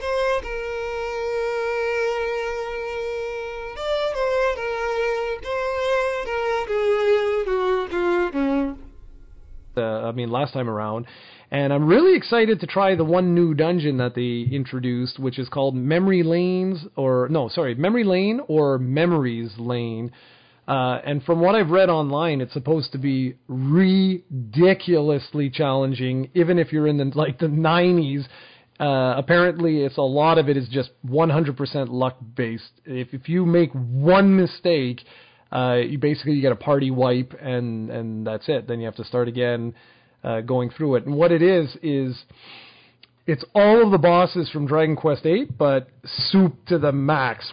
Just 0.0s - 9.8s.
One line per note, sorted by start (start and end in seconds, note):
0.00 0.42 C5
0.43 3.76 A#4
3.76 4.14 D5
4.14 4.55 C5
4.55 5.39 A#4
5.43 6.25 C5
6.25 6.66 A#4
6.67 7.46 G#4
7.46 7.87 F#4
7.91 8.32 F4
8.32 8.73 C#4